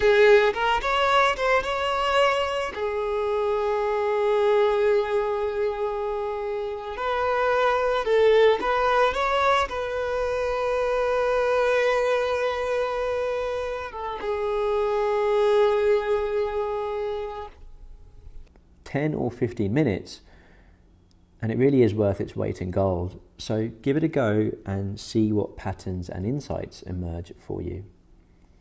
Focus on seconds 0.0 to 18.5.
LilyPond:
\new Staff \with { instrumentName = "violin" } { \time 4/4 \tempo 4 = 110 gis'4 ais'8 cis''4 c''8 cis''4~ | cis''4 gis'2.~ | gis'1~ | gis'8. b'2 a'4 b'16~ |
b'8. cis''4 b'2~ b'16~ | b'1~ | b'4. a'8 gis'2~ | gis'1 | }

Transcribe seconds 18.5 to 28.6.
10 or 15 minutes and it really is worth its weight in gold. So give it a go and see what patterns and insights emerge for you.